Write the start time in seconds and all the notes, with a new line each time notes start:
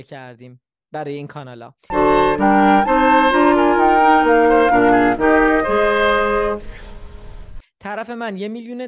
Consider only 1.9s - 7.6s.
1.90 D3 F#4 C5 A5
2.35 G3 D4 A#4 G5
2.84 C4 D#4 C5 A5
3.29 D4 F4 A#5
3.55 A#4 G#5
3.76 D#4 G5
4.01 D#4
4.23 A#3 F5
4.49 C5
4.69 A#2 D4 A#4
4.91 G#4
5.17 D#3 D#4 G4 D#5
5.63 G#3 G#4 C5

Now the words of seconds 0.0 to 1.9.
کردیم برای این کانالا.